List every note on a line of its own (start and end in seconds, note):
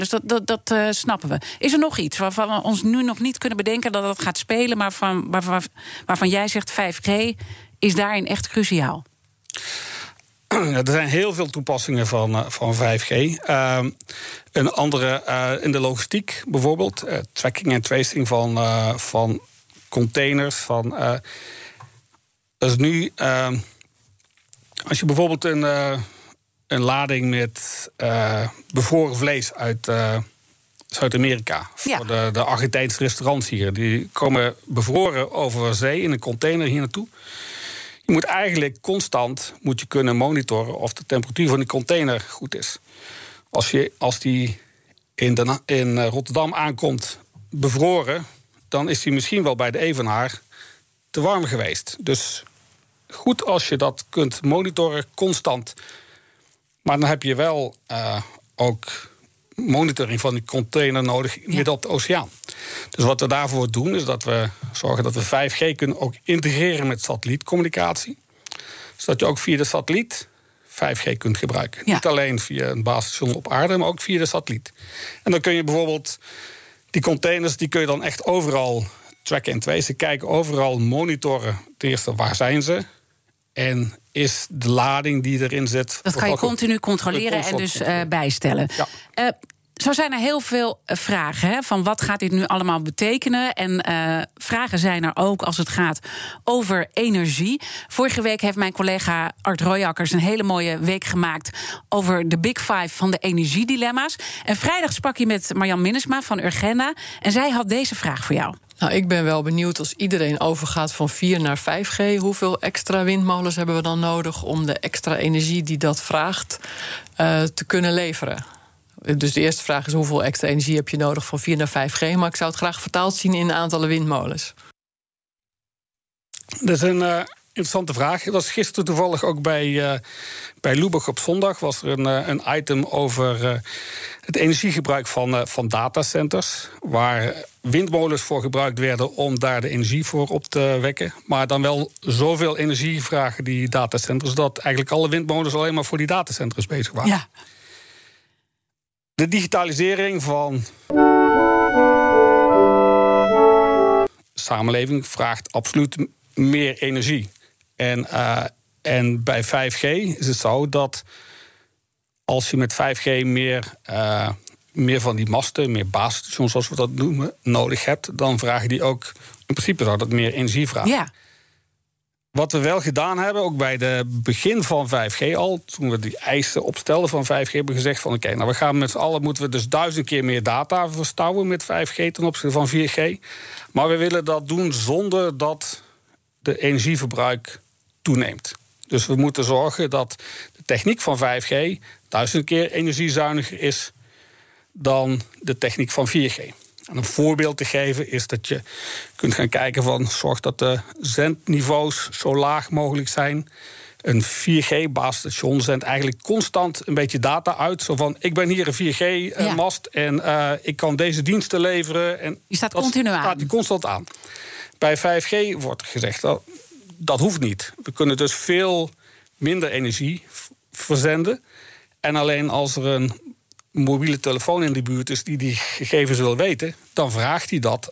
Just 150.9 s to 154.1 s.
150.90 151.29 D4
150.90 151.30 F#4
150.90 151.71 A4
150.90 152.48 F#5
151.32 151.73 C#4
151.32 151.69 E4
151.69 152.11 B3
151.69 153.27 D4
151.69 153.28 B4
152.11 152.50 A3
152.48 153.27 G3
152.48 154.06 E5
153.27 154.06 A3
153.27 154.07 C#4
153.27 153.67 A4
153.71 154.07 G4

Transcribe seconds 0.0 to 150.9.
Dus dat, dat, dat eh, snappen we. Is er nog iets waarvan we ons nu nog niet kunnen bedenken dat dat gaat spelen. Maar van, waarvan, waarvan jij zegt 5G is daarin echt cruciaal? Er zijn heel veel toepassingen van, eh, van 5G. Ehm, een andere eh, in de logistiek bijvoorbeeld. eh, tracking en tracing van, van containers. Van, is nu. ehm, als je bijvoorbeeld een, een lading met bevroren vlees uit. Zuid-Amerika. Ja. Voor de, de Argentijnse restaurants hier. Die komen bevroren over zee in een container hier naartoe. Je moet eigenlijk constant moet je kunnen monitoren of de temperatuur van die container goed is. Als, je, als die in, in eh, Rotterdam aankomt bevroren, dan is die misschien wel bij de Evenaar te warm geweest. Dus goed als je dat kunt monitoren constant. Maar dan heb je wel eh, ook monitoring van die container nodig midden op de oceaan. Dus wat we daarvoor doen, is dat we zorgen dat we 5G kunnen ook integreren met satellietcommunicatie. Zodat je ook via de satelliet 5G kunt gebruiken. Ja. Niet alleen via een basisstation op aarde, maar ook via de satelliet. En dan kun je bijvoorbeeld die containers, die kun je dan echt overal tracken en tracen. Kijken, overal monitoren. Ten eerste, waar zijn ze? En is de lading die erin zit... Dat kan je continu controleren en dus eh, bijstellen. Ja. Eh, zo zijn er heel veel eh, vragen. Hè, van wat gaat dit nu allemaal betekenen? En uh, vragen zijn er ook als het gaat over energie. Vorige week heeft mijn collega Art Royakkers een hele mooie week gemaakt over de Big Five van de energiedilemma's. En vrijdag sprak je met Marjan Minnesma van Urgenda. En zij had deze vraag voor jou. Nou, ik ben wel benieuwd als iedereen overgaat van 4 naar 5G. Hoeveel extra windmolens hebben we dan nodig om de extra energie die dat vraagt uh, te kunnen leveren? Dus de eerste vraag is hoeveel extra energie heb je nodig van 4 naar 5G? Maar ik zou het graag vertaald zien in aantallen windmolens. Dat is een uh, interessante vraag. Dat was gisteren toevallig ook bij, uh, bij Lubach op zondag. Was er een, uh, een item over het energiegebruik van, van datacenters. Waar windmolens voor gebruikt werden om daar de energie voor op te wekken. Maar dan wel zoveel energie vragen die datacenters. dat eigenlijk alle windmolens alleen maar voor die datacenters bezig waren. Ja. De digitalisering van